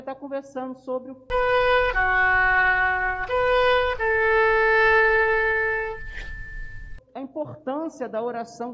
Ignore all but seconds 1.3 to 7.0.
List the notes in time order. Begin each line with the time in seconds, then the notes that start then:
1.30 B4
1.94 F#4
3.29 B4
3.98 A4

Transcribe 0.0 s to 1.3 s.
estar conversando sobre